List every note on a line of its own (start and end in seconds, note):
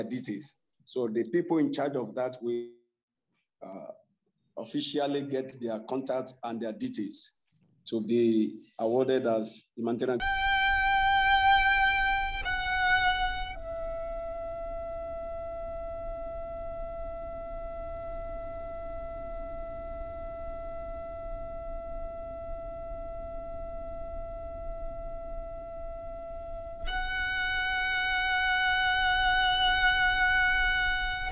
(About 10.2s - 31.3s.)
10.20 12.42 G5
12.44 13.55 F#5
13.55 26.87 E5
26.87 31.31 F#5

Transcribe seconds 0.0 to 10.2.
details. So the people in charge of that will uh, officially get their contacts and their details to be awarded as humanitarian